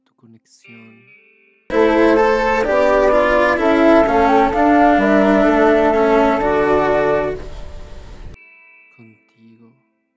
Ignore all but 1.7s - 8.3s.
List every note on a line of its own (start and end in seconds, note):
1.70 2.66 A3
1.70 2.16 E4
1.70 2.64 A4
1.70 2.64 C5
2.16 2.63 A4
2.64 3.57 B3
2.64 3.57 D4
2.64 3.10 G4
2.64 3.58 D5
3.11 3.56 F4
3.56 4.04 C#4
3.56 4.03 E4
3.56 4.99 A4
3.56 4.08 E5
4.06 4.52 A3
4.06 4.53 C#4
4.06 4.27 F5
4.27 4.50 G5
4.52 4.97 D4
4.52 5.93 D4
4.52 5.00 F5
4.97 5.44 G3
4.97 5.43 A#4
4.97 6.40 E5
5.43 6.38 A3
5.43 7.31 A4
5.93 6.40 C#4
6.38 7.32 D3
6.38 7.34 F#4
6.38 7.34 D5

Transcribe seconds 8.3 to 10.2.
contigo,